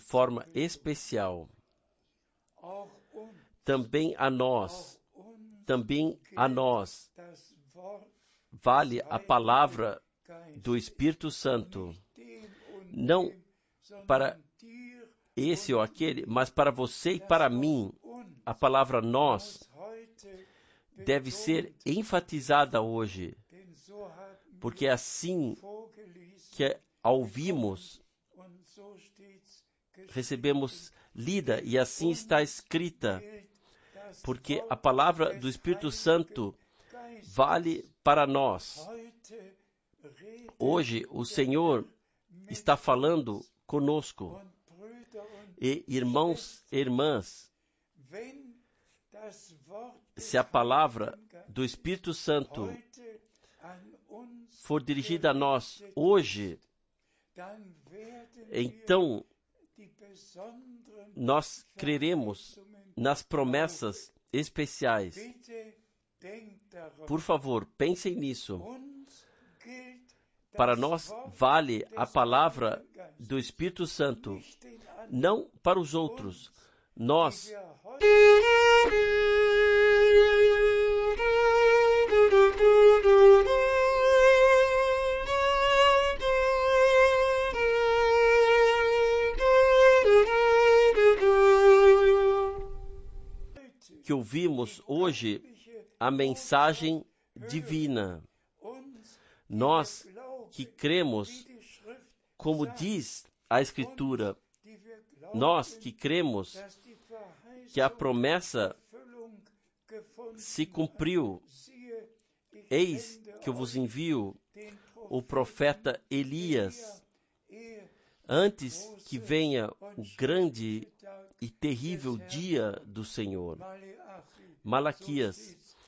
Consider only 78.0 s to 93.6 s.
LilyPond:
\new Staff \with { instrumentName = "violin" } { \time 4/4 \tempo 4 = 132 gis'4 ais'4 gis'2~ | gis'2. ais'4~ | ais'4 gis'8 g'8 gis'4 g'4 | c''1 |
cis''2 c''2~ | c''4 ais'2.~ | ais'4 c''4. gis'8 ais'4~ | ais'8 gis'8 g'2. | }